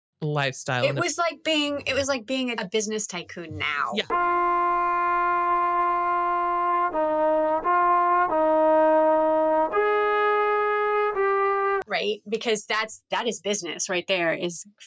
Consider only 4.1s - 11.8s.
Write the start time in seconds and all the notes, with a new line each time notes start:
4.10 F4
6.92 D#4
7.63 F4
8.29 D#4
9.72 G#4
11.14 G4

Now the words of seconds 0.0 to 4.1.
lifestyle. It a- was like being it was like being a business tycoon now, Yeah.